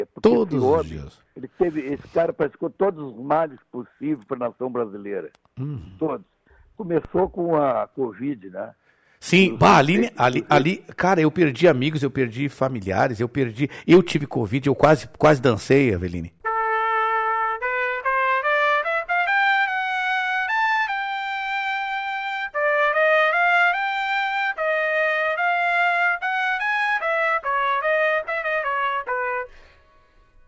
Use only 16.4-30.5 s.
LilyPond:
\new Staff \with { instrumentName = "trumpet" } { \time 4/4 \tempo 4 = 147 a'2. b'4 | c''4 d''4 e''8 f''8 g''4 | fis''2 a''4 g''4~ | g''2. d''4 |
dis''4 f''4 g''2 | dis''2 f''2 | fis''4 gis''4 e''4 cis''4 | dis''4 e''8 dis''8 cis''4 b'4 | }